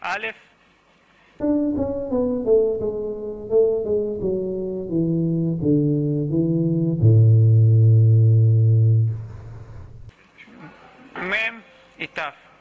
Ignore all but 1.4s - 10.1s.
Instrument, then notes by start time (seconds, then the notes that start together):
tuba
1.40 D4
1.76 C#4
2.10 B3
2.45 A3
2.80 G#3
3.49 A3
3.84 G#3
4.21 F#3
4.89 E3
5.62 D3
6.29 E3
7.00 A2